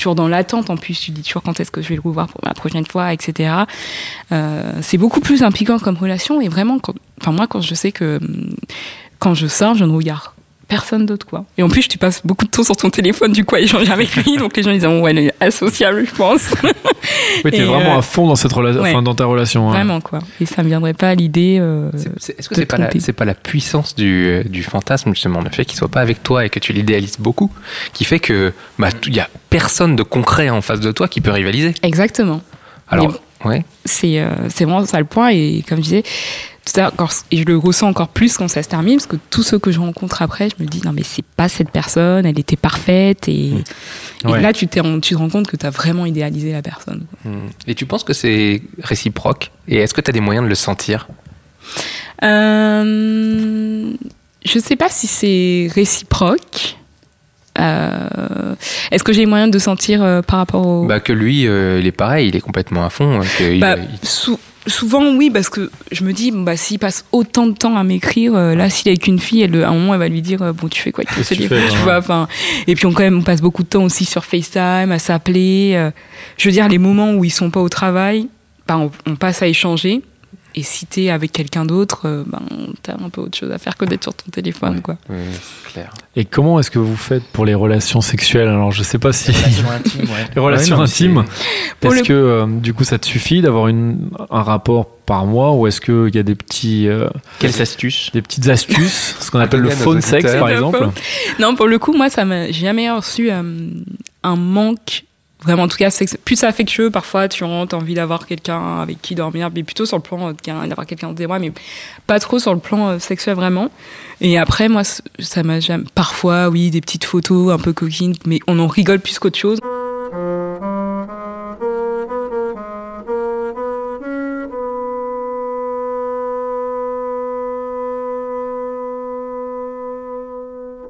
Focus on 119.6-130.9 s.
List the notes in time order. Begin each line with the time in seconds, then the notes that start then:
119.61 B3
120.11 F3
120.59 G3
121.06 G#3
121.59 A#3
122.07 B3
122.29 A#3
122.54 G#3
123.06 A#3
123.54 B3
123.99 C#4
124.49 B3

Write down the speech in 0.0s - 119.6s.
toujours dans l'attente. En plus, tu dis toujours quand est-ce que je vais le revoir pour la prochaine fois, etc. Euh, c'est beaucoup plus impliquant comme relation et vraiment, quand, enfin moi, quand je sais que quand je sors, je ne regarde personne d'autre quoi. Et en plus, tu passes beaucoup de temps sur ton téléphone du coup à échanger avec lui, donc les gens ils disent ouais, elle est associable, je pense. Oui, t'es vraiment euh, à fond dans cette relation, ouais. enfin dans ta relation. hein. Vraiment quoi. Et ça me viendrait pas à l'idée. euh, Est-ce que c'est pas, la- pas puissance du, du fantasme, justement, le fait qu'il soit pas avec toi et que tu l'idéalises beaucoup, qui fait que bah, il y a personne de concret en face de toi qui peut rivaliser? Exactement. Alors, ouais. c'est euh, c'est vraiment ça le point. Et comme je disais tout à l'heure, encore- et je le ressens encore plus quand ça se termine parce que tous ceux que je rencontre après je me dis non mais c'est pas cette personne elle était parfaite. Et, Ouais. là tu, tu te rends compte que tu as vraiment idéalisé la personne. Hmm. Et tu penses que c'est réciproque? Et est-ce que tu as des moyens de le sentir? Euh, je sais pas si c'est réciproque est-ce que j'ai les moyens de sentir euh, par rapport au bah, Que lui, euh, il est pareil, il est complètement à fond. euh, que il- Bah, il- souvent oui parce que je me dis bon, bah s'il passe autant de temps à m'écrire euh, là s'il est avec une fille elle, à un moment elle va lui dire euh, bon tu fais quoi que tu fais, tu hein vois enfin et puis on quand même on passe beaucoup de temps aussi sur FaceTime à s'appeler euh, je veux dire les moments où ils sont pas au travail bah, on, on passe à échanger et si t'es avec quelqu'un d'autre euh, ben t'as un peu autre chose à faire que d'être sur ton téléphone Ouais. quoi Ouais, c'est clair. Et comment est-ce que vous faites pour les relations sexuelles? Alors je sais pas si Relations intimes, ouais. les relations non, intimes. Est-ce le- que euh, du coup ça te suffit d'avoir une un rapport par mois ou est-ce qu'il y a des petits euh, Quelles astuces? des petites astuces, ce qu'on appelle le phone sex par Le exemple non pour le coup moi ça m'a jamais reçu euh, un manque vraiment en tout cas plus affectueux parfois tu rentres t'as envie d'avoir quelqu'un avec qui dormir mais plutôt sur le plan euh, d'avoir quelqu'un de moi mais pas trop sur le plan euh, sexuel vraiment. Et après moi ça m'a jamais parfois oui des petites photos un peu coquines mais on en rigole plus qu'autre chose.